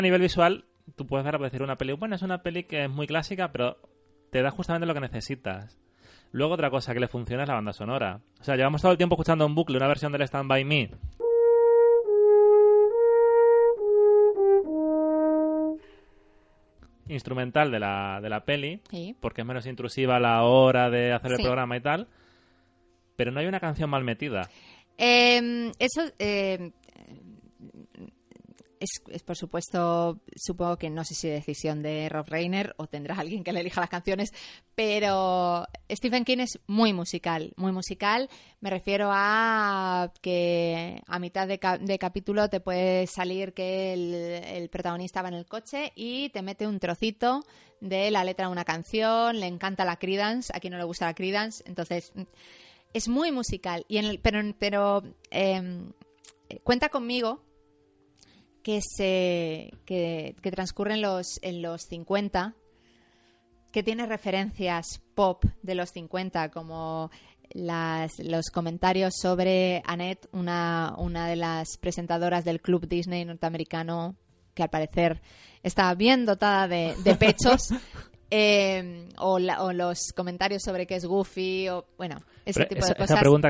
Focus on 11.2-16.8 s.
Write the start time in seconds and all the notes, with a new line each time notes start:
11.20 A#4
12.04 G#4
12.90 A#4
13.77 G#4
14.35 G4
14.64 D#4